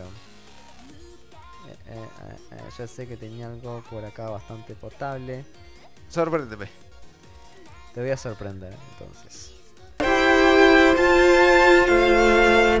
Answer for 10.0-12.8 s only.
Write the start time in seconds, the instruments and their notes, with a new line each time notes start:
10.00 cello E4, viola G4, violin C5 G5
10.96 viola F4, cello F4, violin A5
11.86 cello A3, violin F5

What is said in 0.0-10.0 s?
Eh, eh, eh, eh, yo sé que tenía algo por acá bastante potable. Sorpréndeme. Te voy a sorprender entonces.